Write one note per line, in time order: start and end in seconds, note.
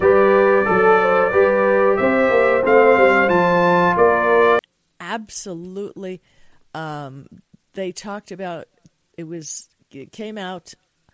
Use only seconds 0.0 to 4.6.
0.00 0.65 G3
0.00 0.65 G4
0.00 0.65 B4
0.00 1.96 D5
0.65 1.32 F#3
0.65 1.31 A4
0.65 0.98 A4
1.02 1.31 C5
1.31 1.98 G3
1.31 2.63 G4
1.31 1.97 B4
1.96 2.30 C4
1.96 3.96 C5
1.96 2.62 E5
2.30 2.63 A#3
2.63 2.97 A3
2.63 3.28 C4
2.63 3.29 F5
2.97 3.29 G3
3.28 3.95 F3
3.28 4.59 F4
3.28 3.95 A5
3.96 4.59 A#3
3.96 4.59 A#4
3.96 4.59 D5